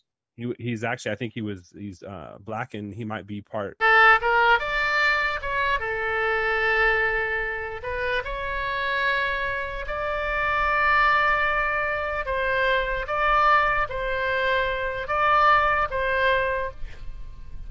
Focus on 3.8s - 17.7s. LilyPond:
\new Staff \with { instrumentName = "oboe" } { \time 4/4 \tempo 4 = 149 a'4 ais'4 d''2 | cis''4 a'2.~ | a'2 b'4 cis''4~ | cis''2. d''4~ |
d''1~ | d''4 c''2 d''4~ | d''4 c''2. | d''2 c''2 | }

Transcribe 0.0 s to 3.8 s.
he he's actually I think he was he's uh black and he might be part